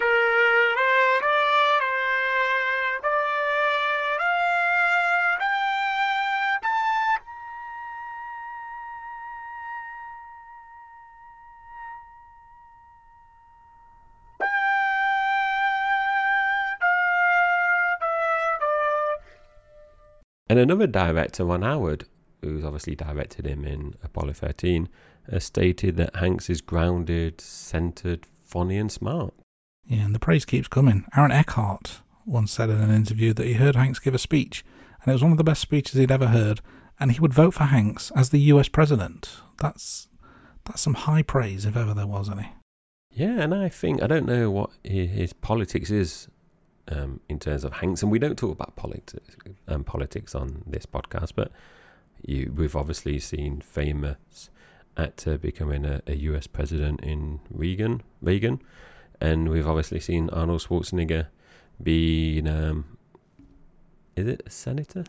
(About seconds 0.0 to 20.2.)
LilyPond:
\new Staff \with { instrumentName = "trumpet" } { \time 4/4 \tempo 4 = 100 ais'4~ ais'16 c''8. d''4 c''4~ | c''4 d''2 f''4~ | f''4 g''2 a''4 | ais''1~ |
ais''1~ | ais''1 | g''1 | f''2 e''4 d''4 | }